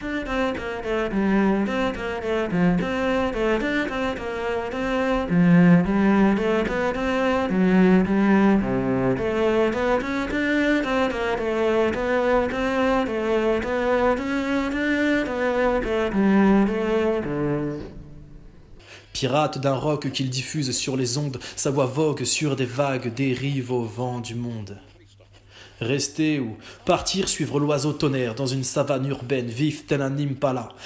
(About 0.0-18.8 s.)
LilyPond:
\new Staff \with { instrumentName = "cello" } { \time 4/4 \tempo 4 = 108 d'8 c'8 ais8 a8 g4 c'8 ais8 | a8 f8 c'4 a8 d'8 c'8 ais8~ | ais8 c'4 f4 g4 a8 | b8 c'4 fis4 g4 c8~ |
c8 a4 b8 cis'8 d'4 c'8 | ais8 a4 b4 c'4 a8~ | a8 b4 cis'4 d'4 b8~ | b8 a8 g4 a4 d4 | }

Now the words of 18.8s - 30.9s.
Pirate d'un rock qu'il diffuse sur les ondes, sa voix vogue sur des vagues, dérive au vent du monde. Rester ou partir suivre l'oiseau tonnerre dans une savane urbaine, vif tel un impala,